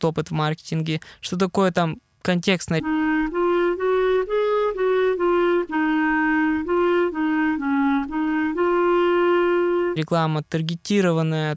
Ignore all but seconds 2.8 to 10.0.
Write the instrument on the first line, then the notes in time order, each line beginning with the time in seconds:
clarinet
2.80 D#4
3.31 F4
3.76 F#4
4.26 G#4
4.74 F#4
5.16 F4
5.69 D#4
6.64 F4
7.11 D#4
7.57 C#4
8.08 D#4
8.54 F4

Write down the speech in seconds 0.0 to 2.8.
опыт в маркетинге, что такое там контекстная